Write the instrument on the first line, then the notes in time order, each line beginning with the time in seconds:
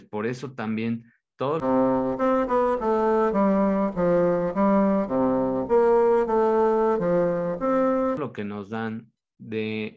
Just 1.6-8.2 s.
bassoon
1.60 C3
2.17 C4
2.47 B3
2.80 A3
3.32 G3
3.95 F3
4.54 G3
5.07 C3
5.68 A#3
6.26 A3
6.98 F3
7.59 C4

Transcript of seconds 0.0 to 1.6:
Por eso también todo